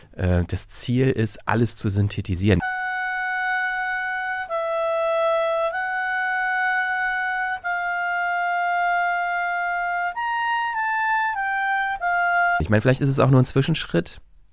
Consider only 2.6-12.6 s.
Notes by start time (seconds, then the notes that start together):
2.60 F#5
4.48 E5
5.71 F#5
7.63 F5
10.14 A#5
10.74 A5
11.34 G5
11.99 F5